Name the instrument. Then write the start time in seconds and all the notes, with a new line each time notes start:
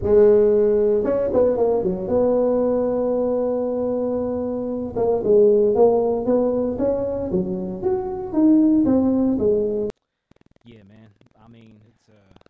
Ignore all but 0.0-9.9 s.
tuba
0.02 G#3
1.03 C#4
1.33 B3
1.57 A#3
1.83 F#3
2.08 B3
4.96 A#3
5.23 G#3
5.75 A#3
6.25 B3
6.78 C#4
7.31 F#3
7.82 F#4
8.32 D#4
8.85 C4
9.38 G#3